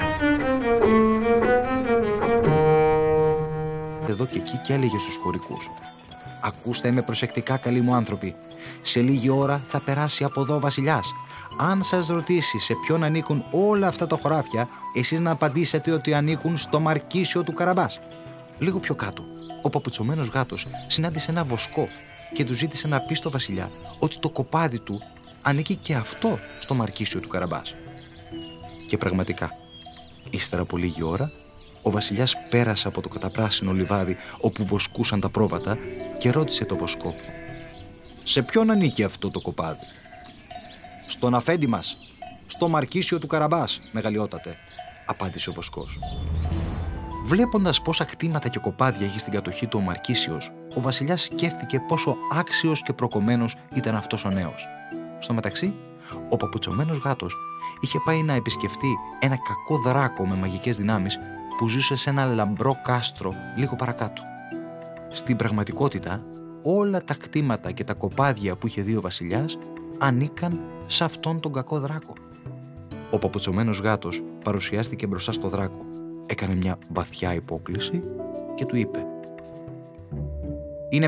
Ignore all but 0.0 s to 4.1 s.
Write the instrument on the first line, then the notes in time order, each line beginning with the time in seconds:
double bass
0.00 D#4
0.19 D4
0.41 C4
0.61 A#3
0.84 A3
1.21 A#3
1.44 B3
1.64 C4
1.85 A#3
2.01 G#3
2.24 A#3
2.46 D#3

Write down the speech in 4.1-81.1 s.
εδώ και εκεί και έλεγε στους χωρικούς Ακούστε με προσεκτικά, καλοί μου άνθρωποι. Σε λίγη ώρα θα περάσει από εδώ ο Βασιλιάς. Αν σας ρωτήσει σε ποιον ανήκουν όλα αυτά τα χωράφια, εσείς να απαντήσετε ότι ανήκουν στο Μαρκίσιο του Καραμπάς. Λίγο πιο κάτω, ο παπουτσωμένος γάτος συνάντησε ένα βοσκό και του ζήτησε να πει στο Βασιλιά ότι το κοπάδι του ανήκει και αυτό στο Μαρκίσιο του Καραμπάς. Και πραγματικά, ύστερα από λίγη ώρα, ο βασιλιάς πέρασε από το καταπράσινο λιβάδι όπου βοσκούσαν τα πρόβατα και ρώτησε το βοσκό «Σε ποιον ανήκει αυτό το κοπάδι» «Στον αφέντη μας, στο μαρκίσιο του Καραμπάς, μεγαλειότατε», απάντησε ο βοσκός. Βλέποντας πόσα κτήματα και κοπάδια έχει στην κατοχή του ο Μαρκίσιος, ο Βασιλιάς σκέφτηκε πόσο άξιος και προκομμένος ήταν αυτός ο νέος. Στο μεταξύ, ο παπουτσωμένος γάτος είχε πάει να επισκεφτεί ένα κακό δράκο με μαγικές δυνάμεις που ζούσε σε ένα λαμπρό κάστρο λίγο παρακάτω. Στην πραγματικότητα, όλα τα κτήματα και τα κοπάδια που είχε δει ο βασιλιάς ανήκαν σε αυτόν τον κακό δράκο. Ο παπουτσωμένος γάτος παρουσιάστηκε μπροστά στο δράκο, έκανε μια βαθιά υπόκληση και του είπε «Είναι